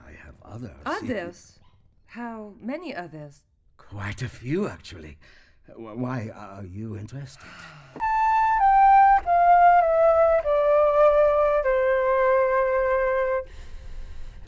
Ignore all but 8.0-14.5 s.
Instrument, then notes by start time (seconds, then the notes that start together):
flute
8.00 A5
8.59 G5
9.25 F5
9.81 E5
10.43 D5
11.63 C5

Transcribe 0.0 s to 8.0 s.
others. Others? How many others? Quite a few, actually. Why are you interested?